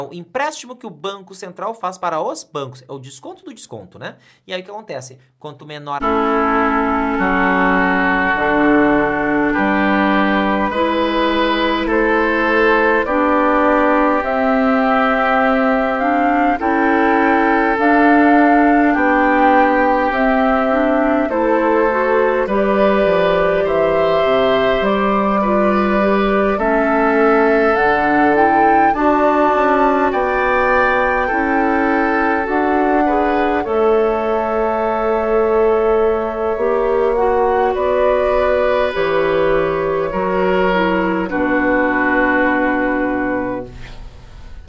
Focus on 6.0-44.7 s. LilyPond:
<<
  \new Staff \with { instrumentName = "flute" } { \time 4/4 \tempo 4 = 51 a'2. b'4~ | b'4 c''4 d''4 e''4~ | e''8 f''8 g''4 f''4 g''4 | e''4 c''4 d''4 e''4 |
d''4. e''4 fis''8 g''8 a''8~ | a''8 g''2 fis''4 e''8~ | e''2~ e''8 fis''8 d''4 | cis''2 b'2 | }
  \new Staff \with { instrumentName = "oboe" } { \time 4/4 e'4 fis'2 g'4 | b'4 a'4 g'2~ | g'4 a'2 g'4~ | g'4 a'4 b'4 c''4~ |
c''8 b'4 a'2 d'8~ | d'8 d''4 a'4. b'8 cis''8~ | cis''2. b'4~ | b'4 ais'4 fis'2 | }
  \new Staff \with { instrumentName = "clarinet" } { \time 4/4 cis'2 d'2 | e'2 d'4 c'4~ | c'8 d'8 e'4 d'2 | c'8 d'8 e'8 fis'8 g'2~ |
g'8 f'8 g'8 cis'4 d'8 e'8 fis'8~ | fis'4. e'4 fis'8 gis'8 a'8~ | a'2 g'8 fis'4. | g'4 fis'8 e'8 d'2 | }
  \new Staff \with { instrumentName = "bassoon" } { \time 4/4 a4 fis4 d4 g4 | gis4 a4 b4 c'4~ | c'4 cis'4 d'4 b4 | c'4 a4 g8 f8 e8 c8 |
g4. a4 d4 d'8 | cis'8 b4 cis'4 d'4 a8~ | a2 ais4 b4 | e4 fis4 b,2 | }
>>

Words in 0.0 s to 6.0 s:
o empréstimo que o Banco Central faz para os bancos. É o desconto do desconto, né? E aí o que acontece? Quanto menor